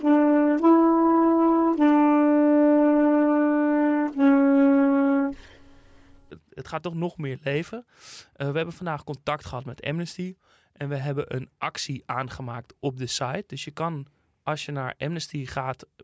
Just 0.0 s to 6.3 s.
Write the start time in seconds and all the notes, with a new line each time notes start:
0.00 D4
0.59 E4
1.75 D4
4.13 C#4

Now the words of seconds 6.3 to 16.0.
het, gaat toch nog meer leven. We hebben vandaag contact gehad met Amnesty. En we hebben een actie aangemaakt op de site. Dus je kan, als je naar Amnesty gaat,